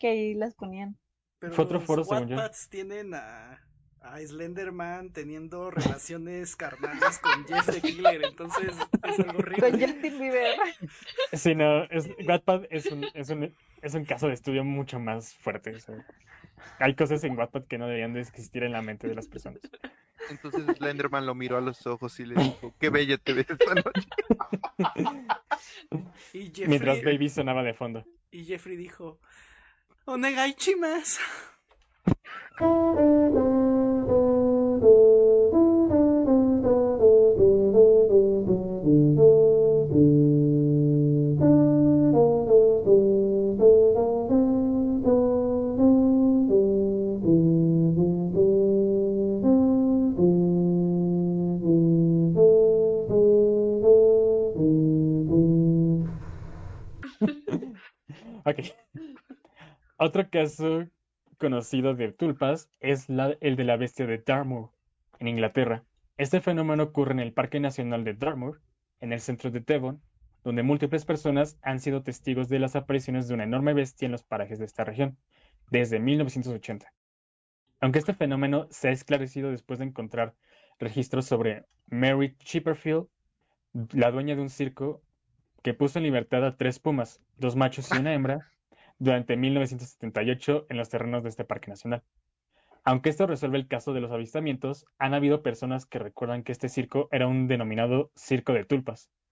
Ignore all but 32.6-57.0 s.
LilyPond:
\new Staff \with { instrumentName = "tuba" } { \time 4/4 \tempo 4 = 82 e'8 d'8 c'4 b4 a4 | e'8 d'8 c'8 b8 a8 g8 a8 g8 | fis8 d8 a4 d2 | d'4 ais8 a8 g4 a8 ais8 |
c'4 b4 c'4 g4 | e4 f8 g4. c'4 | f2 e4 a4 | gis4 a4 dis4 e4 | }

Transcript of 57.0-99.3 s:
Ok. Otro caso conocido de tulpas es el de la bestia de Dartmoor, en Inglaterra. Este fenómeno ocurre en el Parque Nacional de Dartmoor, en el centro de Devon, donde múltiples personas han sido testigos de las apariciones de una enorme bestia en los parajes de esta región, desde 1980. Aunque este fenómeno se ha esclarecido después de encontrar registros sobre Mary Chipperfield, la dueña de un circo que puso en libertad a tres pumas, dos machos y una hembra, durante 1978 en los terrenos de este parque nacional. Aunque esto resuelve el caso de los avistamientos, han habido personas que recuerdan que este circo era un denominado circo de tulpas,